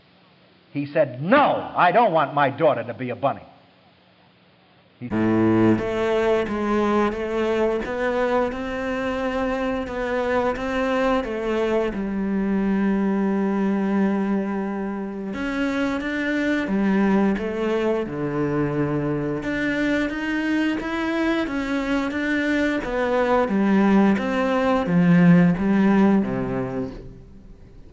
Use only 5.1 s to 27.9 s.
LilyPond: \new Staff \with { instrumentName = "cello" } { \time 4/4 \tempo 4 = 88 a,4 a4 gis4 a4 | b4 c'2 b4 | c'4 a4 g2~ | g2. cis'4 |
d'4 g4 a4 d4~ | d4 d'4 dis'4 e'4 | cis'4 d'4 b4 g4 | c'4 f4 g4 c4 | }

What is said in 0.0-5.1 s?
He said, No, I don't want my daughter to be a bunny. He